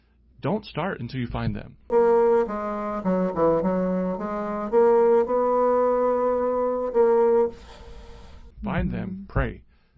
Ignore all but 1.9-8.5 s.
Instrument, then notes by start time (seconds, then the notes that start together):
bassoon
1.90 A#3
2.47 G#3
3.04 F#3
3.34 E3
3.62 F#3
4.17 G#3
4.70 A#3
5.25 B3
6.93 A#3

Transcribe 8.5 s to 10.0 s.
Find them, pray,